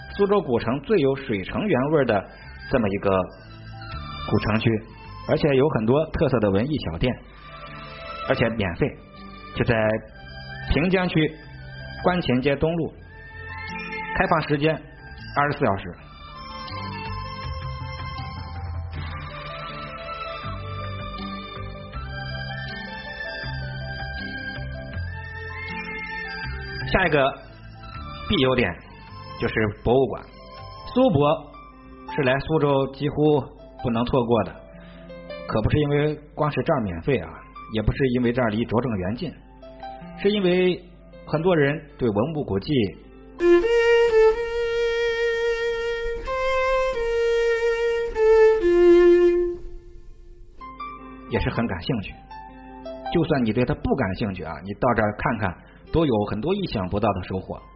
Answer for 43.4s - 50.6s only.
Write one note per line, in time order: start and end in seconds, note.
43.40 43.62 F4
43.62 44.10 A#4
44.10 44.34 A4
44.34 46.24 A#4
46.26 46.94 C5
46.94 48.13 A#4
48.15 48.60 A4
48.60 49.56 F4